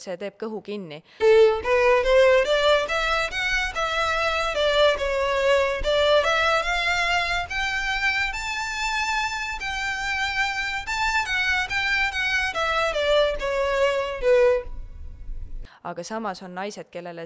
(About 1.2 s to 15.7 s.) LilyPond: \new Staff \with { instrumentName = "violin" } { \time 4/4 \tempo 4 = 143 a'4 b'4 c''4 d''4 | e''4 fis''4 e''2 | d''4 cis''2 d''4 | e''4 f''2 g''4~ |
g''4 a''2. | g''2. a''4 | fis''4 g''4 fis''4 e''4 | d''4 cis''2 b'4 | }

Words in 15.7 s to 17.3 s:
aga samas on naised, kellele